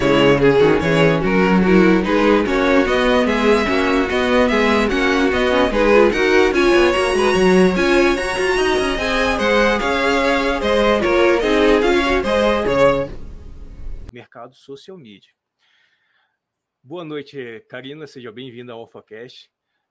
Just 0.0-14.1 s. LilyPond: <<
  \new Staff \with { instrumentName = "violin" } { \time 4/4 \tempo 4 = 147 cis''4 gis'4 cis''4 ais'4 | fis'4 b'4 cis''4 dis''4 | e''2 dis''4 e''4 | fis''4 dis''4 b'4 fis''4 |
gis''4 ais''2 gis''4 | ais''2 gis''4 fis''4 | f''2 dis''4 cis''4 | dis''4 f''4 dis''4 cis''4 | }
  \new Staff \with { instrumentName = "violin" } { \time 4/4 e'4 gis'8 fis'8 gis'4 fis'4 | ais'4 gis'4 fis'2 | gis'4 fis'2 gis'4 | fis'2 gis'4 ais'4 |
cis''4. b'8 cis''2~ | cis''4 dis''2 c''4 | cis''2 c''4 ais'4 | gis'4~ gis'16 cis''8. c''4 cis''4 | }
  \new Staff \with { instrumentName = "viola" } { \time 4/4 gis4 cis'2. | e'4 dis'4 cis'4 b4~ | b4 cis'4 b2 | cis'4 b8 cis'8 dis'8 f'8 fis'4 |
f'4 fis'2 f'4 | fis'2 gis'2~ | gis'2. f'4 | dis'4 f'8 fis'8 gis'2 | }
  \new Staff \with { instrumentName = "cello" } { \time 4/4 cis4. dis8 e4 fis4~ | fis4 gis4 ais4 b4 | gis4 ais4 b4 gis4 | ais4 b4 gis4 dis'4 |
cis'8 b8 ais8 gis8 fis4 cis'4 | fis'8 f'8 dis'8 cis'8 c'4 gis4 | cis'2 gis4 ais4 | c'4 cis'4 gis4 cis4 | }
>>